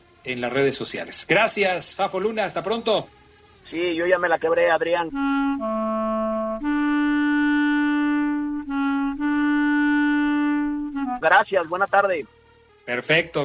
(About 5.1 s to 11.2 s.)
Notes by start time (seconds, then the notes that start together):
5.10 C#4
5.58 A3
6.60 D4
8.65 C#4
9.16 D4
10.92 C#4
11.04 B3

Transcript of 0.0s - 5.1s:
en las redes sociales. Gracias, Fafo Luna. Hasta pronto. Sí, yo ya me la quebré, Adrián.